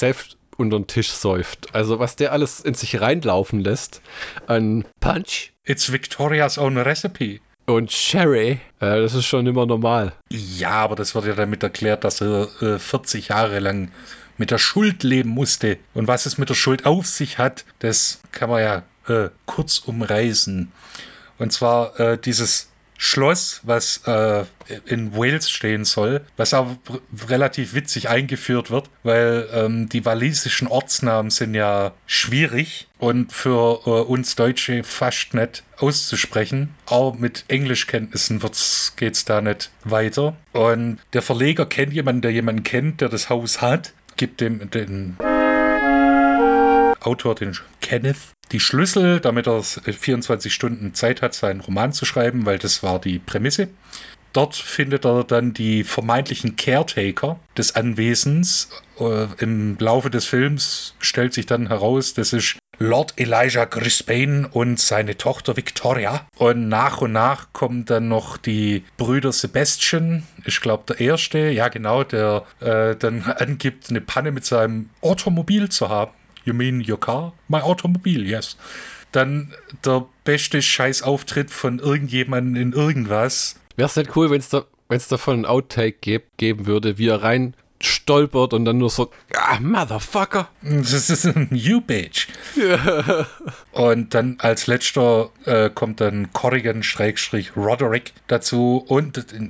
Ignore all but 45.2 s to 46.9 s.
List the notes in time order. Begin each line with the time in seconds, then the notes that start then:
45.20 C4 D#4 G#4 D#5
45.79 C#4 F5
46.36 A#3 A#4 G5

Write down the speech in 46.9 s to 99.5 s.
Autor, den Kenneth, die Schlüssel, damit er 24 Stunden Zeit hat, seinen Roman zu schreiben, weil das war die Prämisse. Dort findet er dann die vermeintlichen Caretaker des Anwesens. Äh, Im Laufe des Films stellt sich dann heraus, das ist Lord Elijah Grisbane und seine Tochter Victoria. Und nach und nach kommen dann noch die Brüder Sebastian, ich glaube der erste, ja genau, der äh, dann angibt, eine Panne mit seinem Automobil zu haben. You mean your car? My automobile, yes. Dann der beste Scheißauftritt von irgendjemandem in irgendwas. Wäre es nicht cool, wenn es da, wenn's davon ein Outtake ge geben würde, wie er rein stolpert und dann nur so, ah, Motherfucker. Das ist ein You Bitch. Ja. Und dann als letzter äh, kommt dann Corrigan Schrägstrich Roderick dazu und